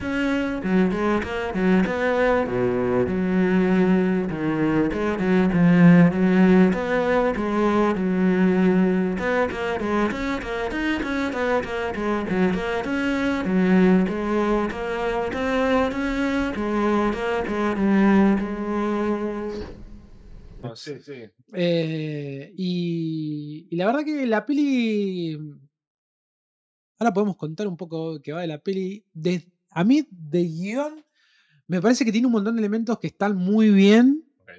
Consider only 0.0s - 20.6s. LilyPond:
\new Staff \with { instrumentName = "cello" } { \time 4/4 \tempo 4 = 98 cis'4 fis8 gis8 ais8 fis8 b4 | b,4 fis2 dis4 | gis8 fis8 f4 fis4 b4 | gis4 fis2 b8 ais8 |
gis8 cis'8 ais8 dis'8 cis'8 b8 ais8 gis8 | fis8 ais8 cis'4 fis4 gis4 | ais4 c'4 cis'4 gis4 | ais8 gis8 g4 gis2 | }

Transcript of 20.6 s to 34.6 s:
uno, sí, sí. Eh, y, y la verdad que la peli. Ahora podemos contar un poco que va de la peli. De, a mí, de guion, me parece que tiene un montón de elementos que están muy bien.